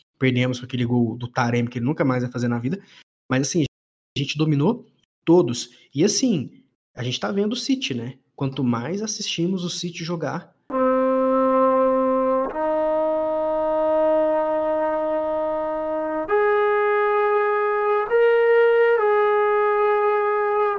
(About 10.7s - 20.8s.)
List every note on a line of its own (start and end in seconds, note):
10.70 12.49 C4
12.50 16.28 D#4
16.28 18.07 G#4
18.09 18.98 A#4
18.98 20.77 G#4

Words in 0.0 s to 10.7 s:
Perdemos com aquele gol do Taremi que ele nunca mais vai fazer na vida. Mas assim, a gente dominou todos. E assim, a gente tá vendo o City, né? Quanto mais assistimos o City jogar,